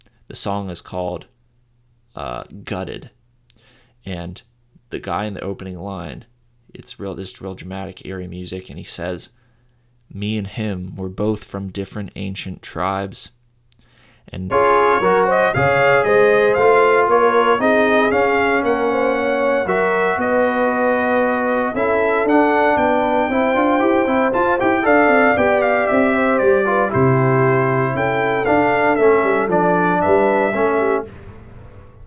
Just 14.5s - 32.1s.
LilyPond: <<
  \new Staff \with { instrumentName = "trumpet" } { \time 4/4 \tempo 4 = 116 cis''4. dis''8 f''4 dis''4 | f''4 cis''4 dis''4 f''4 | fis''2 e''4 dis''4~ | dis''2 e''4 fis''4 |
g''2. a''8 g''8 | f''4 g''8 f''8 e''4 d''4 | c''2 g''4 f''4 | e''4 d''4 e''2 | }
  \new Staff \with { instrumentName = "horn" } { \time 4/4 gis'4 ais'8 c''8 cis''4 c''4~ | c''4 ais'4 gis'2 | ais'8 c''8 cis''4 ais'4 b'4~ | b'2 a'2 |
b'4 c''2. | d''2~ d''8 c''4 b'8 | g'2 a'2~ | a'2 b'4 a'8 g'8 | }
  \new Staff \with { instrumentName = "trombone" } { \time 4/4 f'4 fis'4 gis'2 | f'2 dis'4 cis'4~ | cis'2 fis'2~ | fis'2 e'4 d'4~ |
d'4 e'8 f'8 g'8 e'8 f'8 g'8 | a'4 g'2~ g'8 f'8 | e'2. d'4 | cis'4 d'2 cis'4 | }
  \new Staff \with { instrumentName = "tuba" } { \time 4/4 cis'4 fis4 cis4 gis4 | a4 ais4 c'4 cis'4 | ais2 fis4 b4~ | b2 cis'4 d'4 |
b4 c'8 d'8 e'8 c'8 f'8 e'8 | d'8 c'8 b4 c'4 g4 | c2 cis'4 d'4 | a8 g8 f4 g4 a4 | }
>>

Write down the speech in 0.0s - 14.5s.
The song is called uh, "Gutted," and the guy in the opening line it's real this real dramatic eerie music and he says me and him were both from different ancient tribes and